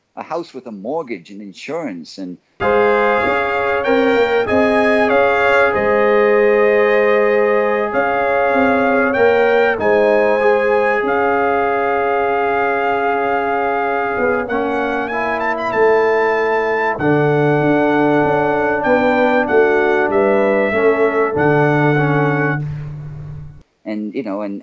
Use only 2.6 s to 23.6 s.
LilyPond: <<
  \new Staff \with { instrumentName = "trumpet" } { \time 4/4 \tempo 4 = 96 f''2 g''4 gis''4 | f''4 dis''2.~ | dis''8 f''2 g''4 gis''8~ | gis''4. f''2~ f''8~ |
f''2. fis''4 | gis''8 a''16 b''16 a''2 fis''4~ | fis''2 g''4 fis''4 | e''2 fis''2 | }
  \new Staff \with { instrumentName = "horn" } { \time 4/4 c''4 cis''2 dis''4 | cis''4 c''2.~ | c''8 cis''2. c''8~ | c''4. cis''2~ cis''8~ |
cis''1~ | cis''2. a'4~ | a'2 b'4 fis'4 | b'4 a'2. | }
  \new Staff \with { instrumentName = "trombone" } { \time 4/4 gis'2 ais'4 gis'4~ | gis'1~ | gis'2~ gis'8 ais'4 dis'8~ | dis'8 gis'2.~ gis'8~ |
gis'2. cis'4 | e'2. d'4~ | d'1~ | d'4 cis'4 d'4 cis'4 | }
  \new Staff \with { instrumentName = "tuba" } { \time 4/4 gis4 cis'4 c'8 ais8 c'4 | cis'4 gis2.~ | gis8 cis'4 c'4 ais4 gis8~ | gis4. cis'2~ cis'8~ |
cis'2~ cis'8 b8 ais4~ | ais4 a2 d4 | d'4 cis'4 b4 a4 | g4 a4 d2 | }
>>